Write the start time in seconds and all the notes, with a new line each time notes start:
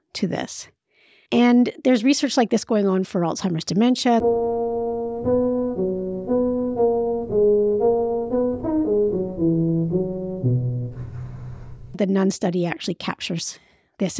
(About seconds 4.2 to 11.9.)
4.20 A#3
5.24 B3
5.76 F#3
6.27 B3
6.76 A#3
7.30 G#3
7.79 A#3
8.30 B3
8.63 D#4
8.85 G#3
9.12 F#3
9.37 E3
9.91 F#3
10.42 B2